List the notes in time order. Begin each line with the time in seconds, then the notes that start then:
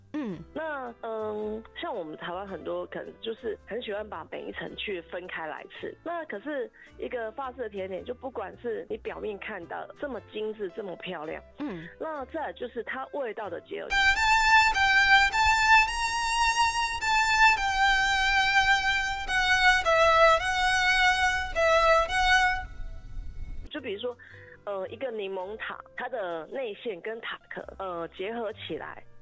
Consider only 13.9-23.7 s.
13.90 G5
14.15 A5
14.74 G5
15.32 A5
15.87 A#5
17.01 A5
17.57 G5
19.27 F#5
19.84 E5
20.39 F#5
21.55 E5
22.08 F#5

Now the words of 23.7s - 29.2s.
就比如说，呃，一个柠檬塔，它的内馅跟塔壳呃结合起来。